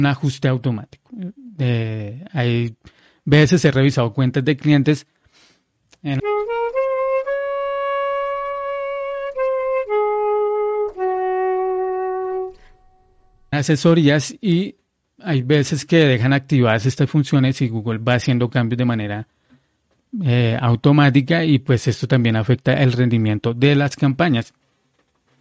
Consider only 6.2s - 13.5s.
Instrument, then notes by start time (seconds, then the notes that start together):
saxophone
6.20 G#4
6.45 A#4
6.72 C5
7.24 C#5
9.34 C5
9.85 G#4
10.94 F#4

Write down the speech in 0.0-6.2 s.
un ajuste automático. hay veces he revisado cuentas de clientes en